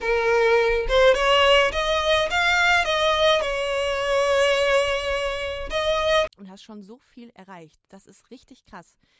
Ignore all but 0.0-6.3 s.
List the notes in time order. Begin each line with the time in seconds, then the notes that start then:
0.01 A#4
0.88 C5
1.14 C#5
1.72 D#5
2.30 F5
2.84 D#5
3.41 C#5
5.70 D#5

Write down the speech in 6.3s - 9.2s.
und hast schon so viel erreicht. Das ist richtig krass.